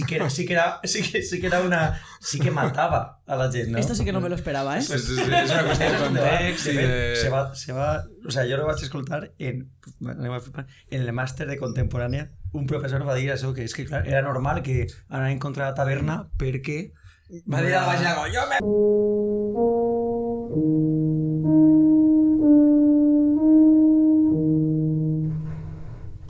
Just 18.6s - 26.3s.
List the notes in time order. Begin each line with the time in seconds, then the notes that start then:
18.60 G#3
19.54 A#3
20.52 D#3
21.43 D#4
22.41 D4
23.35 D#4
24.31 D#3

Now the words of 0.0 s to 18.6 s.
que, era, sí, que era, sí, que, sí que era una... Sí que matava a la gent, ¿no? Esto sí que no me lo esperaba, ¿eh? Pues es, es una cuestión de context de i de... Se va, se va, o sea, jo lo vaig escoltar en, a en el màster de contemporània un professor va dir això, que és que clar, era normal que anaren contra la taverna perquè Va dir al Baixago, yo me